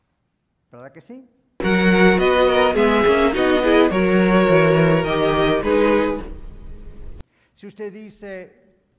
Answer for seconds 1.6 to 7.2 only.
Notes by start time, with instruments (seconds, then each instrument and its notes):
1.60 cello F#3, viola F#4, violin A#4 F#5
2.17 cello B3, violin B4 D#5
2.47 violin A#4
2.74 cello G#3, viola B3, violin G#4 E5
3.05 cello A#3, viola C#4
3.32 cello B3, viola D#4, violin F#4 D#5
3.63 viola E4, violin G#4
3.90 cello F#3, viola F#4, violin A#4 C#5
4.48 cello E3
5.03 cello D#3, viola G4, violin D#5
5.61 cello G#3, viola D#4, violin G#4 B4